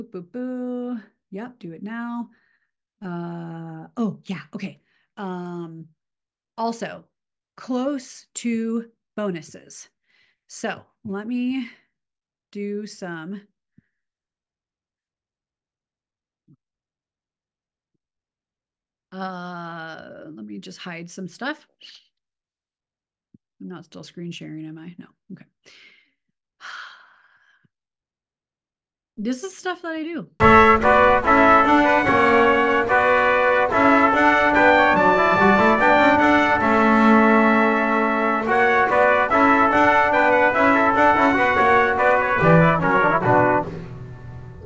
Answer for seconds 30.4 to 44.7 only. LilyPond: <<
  \new Staff \with { instrumentName = "trumpet" } { \time 4/4 \tempo 4 = 145 e''4 d''4 e''4 fis''4~ | fis''2 d''2 | e''4 fis''4 g''4 a''4~ | a''4 g''4 fis''4 e''4~ |
e''2.~ e''8 fis''8~ | fis''8 d''4 e''4 fis''4 g''8 | fis''8 e''4 fis''2~ fis''8 | d''8 cis''8 d''4 cis''4 b'4 | }
  \new Staff \with { instrumentName = "trumpet" } { \time 4/4 cis''4 b'4 a'4. b'8 | cis''2 b'2 | a'2 b'8 cis''8 d''4~ | d''2 a'2~ |
a'2.~ a'8 cis''8~ | cis''8 b'4 a'2 b'8~ | b'4 a'4. b'8 cis''4 | b'2 ais'4 fis'4 | }
  \new Staff \with { instrumentName = "trombone" } { \time 4/4 a'4 fis'4 e'4 d'4 | cis'2 fis'2 | e'4 d'2~ d'8 e'8 | fis'8 e'8 d'2 cis'4~ |
cis'2.~ cis'8 fis'8~ | fis'4. e'4 d'4.~ | d'8 e'4 d'8 e'8 fis'4.~ | fis'4 g'8 e'8 cis'8 d'16 e'16 d'4 | }
  \new Staff \with { instrumentName = "double bass" } { \time 4/4 a4 b4 cis'4 d'4 | ais2 b2 | cis'4 d'4 b4 fis4 | g8 a8 b8 cis'8 d'4 a4~ |
a2.~ a8 ais8~ | ais8 b4 cis'4 d'4 b8~ | b8 cis'4 d'8 cis'8 b8 ais4 | b4 e4 fis4 b,4 | }
>>